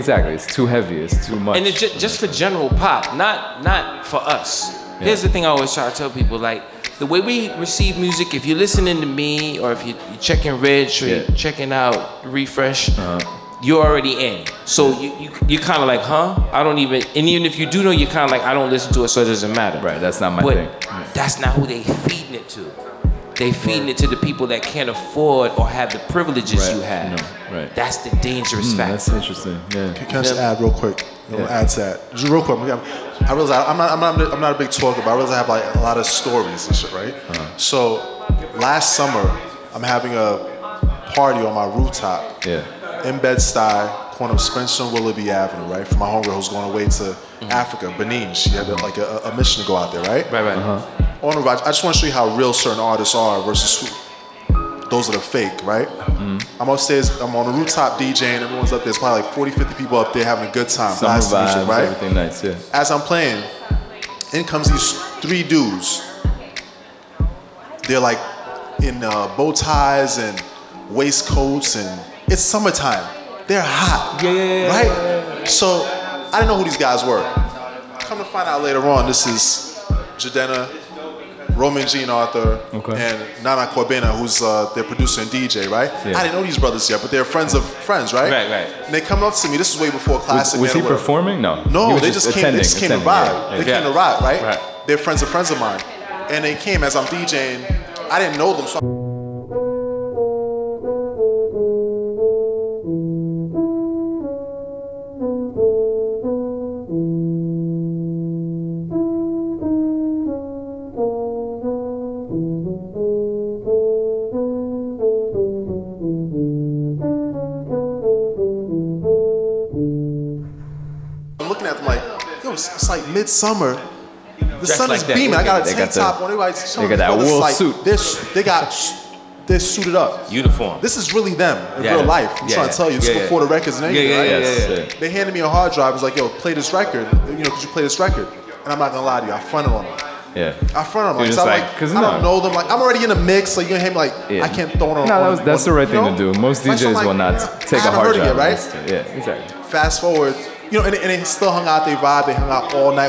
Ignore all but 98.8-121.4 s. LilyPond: \new Staff \with { instrumentName = "tuba" } { \time 4/4 \tempo 4 = 89 b,4 b4 ais4 b8 a8 | gis4 a4 e4 e'4 | cis'4. b8 a4 b4 | e2. e'4 |
dis'4 cis'4 ais4 b4 | e8 fis8 gis4 a4 b4 | a8 g8 fis8 e8 d4 d'8 cis'8 | b8 a8 g8 e8 a4 d4 | }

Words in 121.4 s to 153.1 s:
I'm looking at them like, yo, it's, it's like midsummer. The Dressed sun like is that. beaming. I got a They tank got the- top on. Everybody's they got that wool suit. They're, they got, they're suited up. Uniform. This is really them in Yeah, real life. I'm Yeah, trying yeah. to tell you. This Yeah, is yeah. before the records and Yeah, anything, yeah, right? yeah, yeah, yeah. They handed me a hard drive. It was like, yo, play this record. You know, could you play this record? And I'm not gonna lie to you, I fronted on them. Yeah. I front on them. You're just so I'm like, like, 'cause I don't know them. Like, I'm already in the mix. Like, you're gonna hear me like, Yeah. I can't throw it on. No, that on- was, that's on- the right you thing know? to do. Most Like, so I'm DJs like, will not I take a haven't hard heard it drive. right? and listen to it. Yeah, exactly. Fast forward, you know, and, and they still hung out. They vibe. They hung out all night